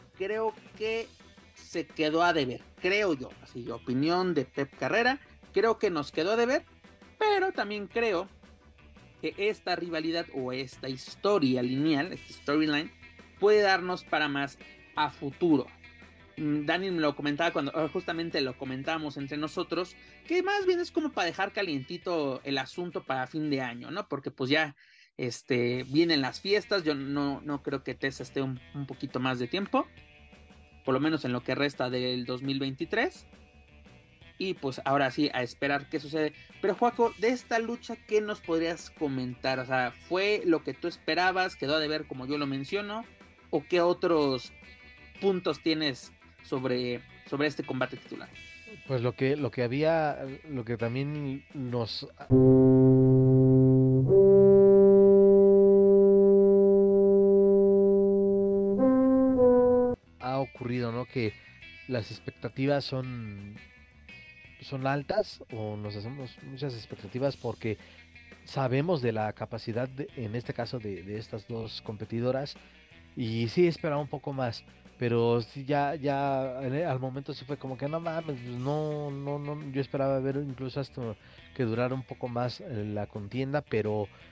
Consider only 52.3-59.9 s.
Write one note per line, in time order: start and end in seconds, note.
52.30 54.05 C3
54.07 58.77 G3
58.77 59.35 C4
59.35 59.94 B3